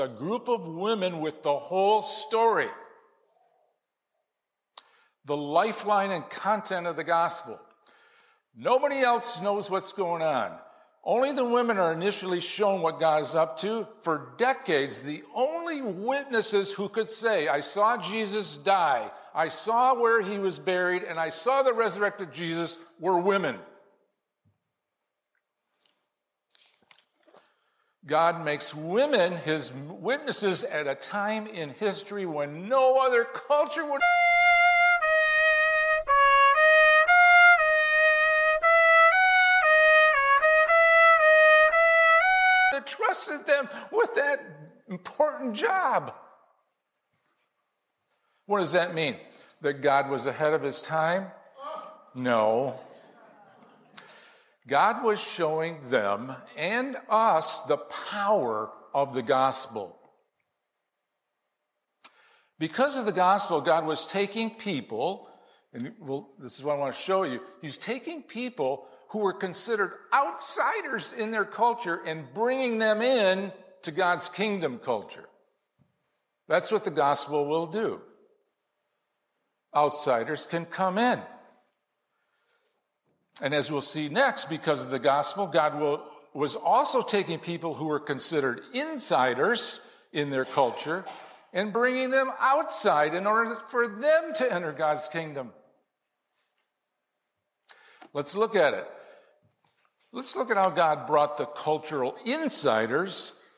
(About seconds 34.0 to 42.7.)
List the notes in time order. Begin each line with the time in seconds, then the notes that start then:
34.00 F5
35.00 D#5
36.07 C#5
36.54 D#5
37.07 F5
37.57 D#5
38.62 E5
39.11 F#5
39.62 D#5
40.13 C#5
40.41 D#5
40.67 E5
41.18 D#5
41.71 E5
42.21 F#5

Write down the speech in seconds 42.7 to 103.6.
have trusted them with that important job. What does that mean? that God was ahead of his time? No. God was showing them and us the power of the gospel. Because of the gospel, God was taking people, and well, this is what I want to show you. He's taking people who were considered outsiders in their culture and bringing them in to God's kingdom culture. That's what the gospel will do outsiders can come in. And as we'll see next, because of the gospel, God will, was also taking people who were considered insiders in their culture and bringing them outside in order for them to enter God's kingdom. Let's look at it. Let's look at how God brought the cultural insiders,